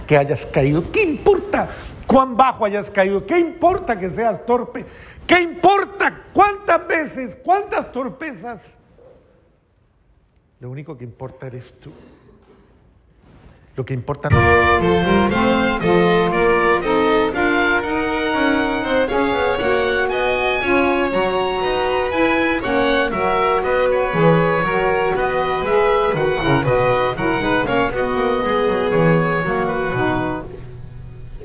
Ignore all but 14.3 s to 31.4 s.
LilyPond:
<<
  \new Staff \with { instrumentName = "oboe" } { \time 4/4 \tempo 4 = 119 d''4 c''4 f''4 dis''4 | d''4 dis''4 f''4 fis''4~ | fis''4. f''4 fis''4 gis''8~ | gis''4. ais''2 gis''8~ |
gis''8 fis''4 e''4 dis''8 cis''4~ | cis''4. dis''4 e''4 fis''8~ | fis''8 dis''4 fis''4 f''8 dis''4~ | dis''4 cis''4. b'4. | }
  \new Staff \with { instrumentName = "violin" } { \time 4/4 ais'4 a'8 ais'8 c''4 a'4 | ais'4 a'4 ais'2~ | ais'4 c''8 cis''2 dis''8~ | dis''8 cis''2 b'4.~ |
b'8 cis''4 ais'4 b'4.~ | b'8 ais'4 b'2~ b'8 | ais'8 b'4 ais'8 b'8 cis''8 fis'4 | gis'2 fis'2 | }
  \new Staff \with { instrumentName = "saxophone" } { \time 4/4 f'2 c'4 f'4~ | f'4 dis'4 f'4 dis'4~ | dis'4. gis'4 fis'4.~ | fis'8 f'4 fis'2 e'8~ |
e'8 cis'4 fis'2 gis'8~ | gis'8 fis'2 gis'4 fis'8 | e'8 fis'4 e'8 dis'8 cis'8 b4~ | b2 ais4 dis'4 | }
  \new Staff \with { instrumentName = "double bass" } { \time 4/4 ais4 f8 g8 a4 f4 | ais4 c'4 d'4 dis'4 | cis'4 c'8 cis'8 b8 ais4 b8~ | b8 cis'4 fis4 dis'4 e'8~ |
e'8 ais4 fis4 b4 e8~ | e8 fis4 b4 gis4 dis8 | cis8 b,4 fis8 gis8 ais8 b8 ais8 | gis8 fis8 e4 fis4 b,4 | }
>>